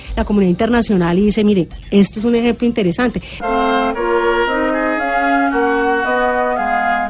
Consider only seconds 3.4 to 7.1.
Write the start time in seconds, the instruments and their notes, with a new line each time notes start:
3.40 bassoon A3, oboe C5, flute F5
3.46 clarinet C4
3.93 bassoon A#3, clarinet F4, oboe A#4, flute C#5
4.46 bassoon C4, clarinet D#4, flute D#5
4.72 oboe G#4
4.97 bassoon C#4, clarinet C#4, flute F5
5.50 bassoon A#3, oboe F#4, flute F#5
6.04 bassoon B3, clarinet B3, flute D#5
6.56 bassoon G#3, oboe G#4, flute F5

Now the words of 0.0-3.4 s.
la comunidad internacional y dice, mire, esto es un ejemplo interesante.